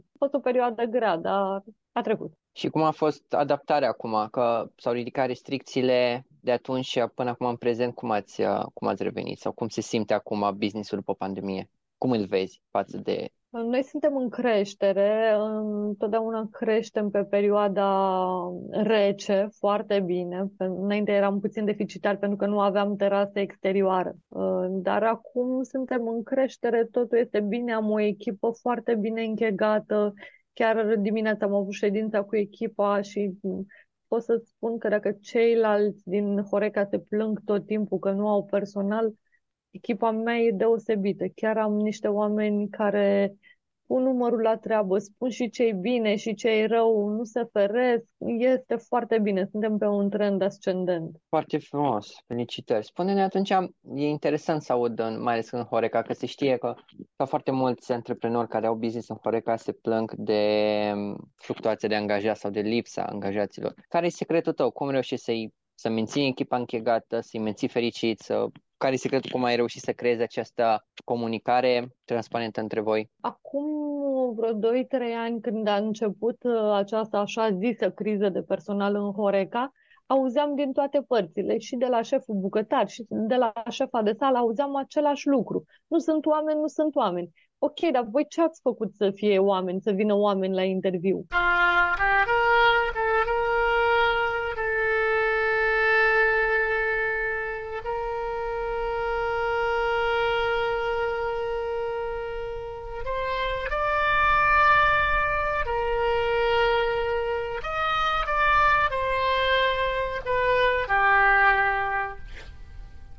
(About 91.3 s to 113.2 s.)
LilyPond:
\new Staff \with { instrumentName = "oboe" } { \time 4/4 \tempo 4 = 92 f'4 g'8 ais'4 a'8 ais'4~ | ais'4 a'2.~ | a'2 ais'2~ | ais'1~ |
ais'2 c''4 d''4~ | d''2 ais'2~ | ais'4 dis''4 d''4 c''4~ | c''4 b'4 g'2 | }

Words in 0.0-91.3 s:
A fost o perioadă grea, dar a trecut. Și cum a fost adaptarea acum? Că s-au ridicat restricțiile de atunci până acum în prezent, cum ați, cum ați revenit? Sau cum se simte acum businessul după pandemie? Cum îl vezi față de... Noi suntem în creștere, întotdeauna creștem pe perioada rece, foarte bine. Înainte eram puțin deficitar pentru că nu aveam terasă exterioară. Dar acum suntem în creștere, totul este bine, am o echipă foarte bine închegată, Chiar dimineața am avut ședința cu echipa și pot să spun că dacă ceilalți din Horeca se plâng tot timpul că nu au personal, echipa mea e deosebită. Chiar am niște oameni care pun numărul la treabă, spun și ce bine și ce rău, nu se feresc, este foarte bine, suntem pe un trend ascendent. Foarte frumos, felicitări. Spune-ne atunci, e interesant să aud, mai ales în Horeca, că se știe că sau foarte mulți antreprenori care au business în Horeca se plâng de fluctuația de angajați sau de lipsa angajaților. Care e secretul tău? Cum reușești să-i să menții echipa închegată, să-i menții fericit, să care e secretul cum ai reușit să creezi această comunicare transparentă între voi? Acum vreo 2-3 ani când a început uh, această așa zisă criză de personal în Horeca, auzeam din toate părțile, și de la șeful bucătar, și de la șefa de sală, auzeam același lucru. Nu sunt oameni, nu sunt oameni. Ok, dar voi ce ați făcut să fie oameni, să vină oameni la interviu?